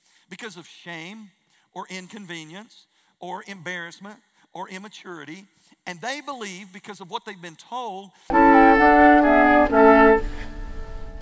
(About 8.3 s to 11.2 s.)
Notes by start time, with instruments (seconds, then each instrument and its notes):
8.30 bassoon C#4, clarinet E4, oboe A4, flute A5
8.53 flute G5
8.77 clarinet D4, bassoon D4, flute F#5
9.22 clarinet B3, oboe G#4, flute E5
9.44 flute D5
9.68 bassoon A3, clarinet C#4, flute E5
9.75 oboe A4